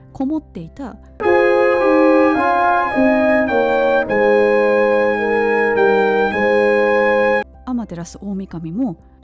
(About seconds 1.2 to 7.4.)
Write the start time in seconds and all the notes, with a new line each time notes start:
1.20 F4 G#4 C5 G#5
1.79 D#4 G4
2.33 C#4 F4 F5
2.91 C4 D#4 D#5
3.47 A#3 C#5 G5
4.07 G#3 C5 G#5
5.18 A#4
5.74 G3 G5
6.31 G#3 C5 G#5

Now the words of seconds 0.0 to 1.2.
こもっていた